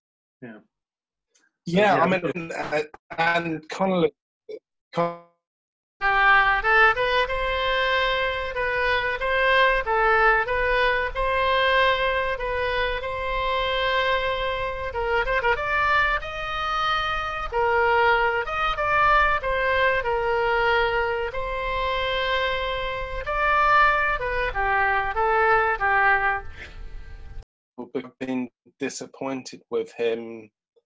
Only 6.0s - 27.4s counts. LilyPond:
\new Staff \with { instrumentName = "oboe" } { \time 4/4 \tempo 4 = 94 g'4 a'8 b'8 c''2 | b'4 c''4 a'4 b'4 | c''2 b'4 c''4~ | c''2 ais'8 c''16 ais'16 d''4 |
dis''2 ais'4. dis''8 | d''4 c''4 ais'2 | c''2. d''4~ | d''8 b'8 g'4 a'4 g'4 | }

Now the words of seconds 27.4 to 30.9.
been disappointed with him